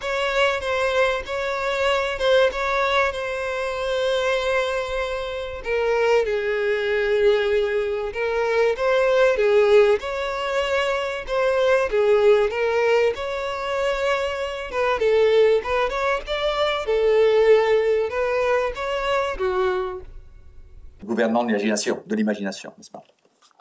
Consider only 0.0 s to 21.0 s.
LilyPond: \new Staff \with { instrumentName = "violin" } { \time 4/4 \tempo 4 = 96 cis''4 c''4 cis''4. c''8 | cis''4 c''2.~ | c''4 ais'4 gis'2~ | gis'4 ais'4 c''4 gis'4 |
cis''2 c''4 gis'4 | ais'4 cis''2~ cis''8 b'8 | a'4 b'8 cis''8 d''4 a'4~ | a'4 b'4 cis''4 fis'4 | }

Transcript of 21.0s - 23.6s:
gouvernement de l'imagination, n'est-ce pas?